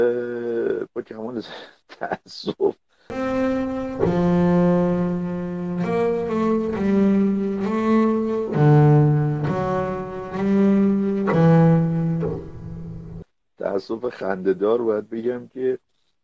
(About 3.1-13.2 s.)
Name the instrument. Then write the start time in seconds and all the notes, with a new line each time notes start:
double bass
3.10 C4
4.04 F3
5.84 A#3
6.29 A3
6.75 G3
7.65 A3
8.55 D3
9.47 F#3
10.37 G3
11.31 E3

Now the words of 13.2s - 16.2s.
تاسف خندهدار باید بگم که